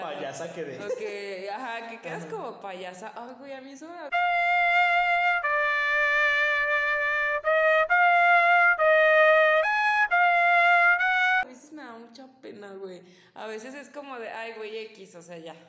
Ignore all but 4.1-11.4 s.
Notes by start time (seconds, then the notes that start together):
4.11 F5
5.42 D5
7.43 D#5
7.89 F5
8.77 D#5
9.62 G#5
10.10 F5
10.98 F#5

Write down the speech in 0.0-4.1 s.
Payasa quedé. O que, ajá, que quedas como payasa. Ay, güey, a mí eso a